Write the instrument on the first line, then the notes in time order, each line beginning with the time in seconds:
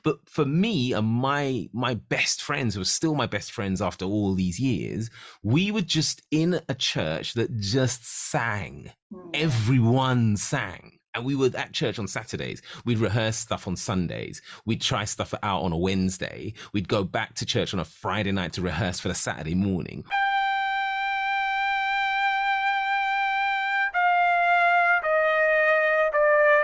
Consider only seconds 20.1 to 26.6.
trumpet
20.10 G5
23.93 F5
25.02 D#5
26.12 D5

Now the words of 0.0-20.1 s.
but for me and my my best friends who are still my best friends after all these years we were just in a church that just sang mm. everyone sang and we were at church on Saturdays. We'd rehearse stuff on Sundays. We'd try stuff out on a Wednesday. We'd go back to church on a Friday night to rehearse for the Saturday morning.